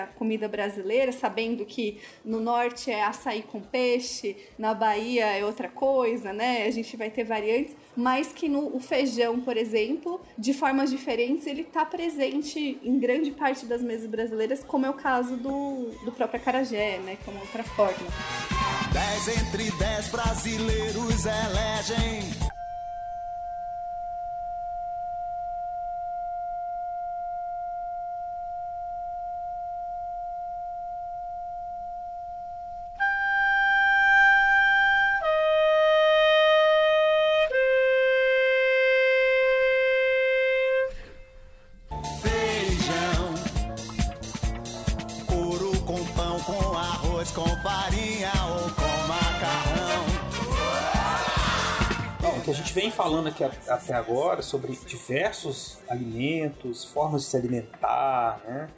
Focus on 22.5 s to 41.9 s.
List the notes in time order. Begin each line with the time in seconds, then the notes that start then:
22.50 F5
32.98 G5
35.21 D#5
37.50 C5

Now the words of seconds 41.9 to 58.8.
feijão. Couro com pão, com arroz, com farinha ou com macarrão. O que a gente vem falando aqui até agora sobre diversos alimentos, formas de se alimentar, né?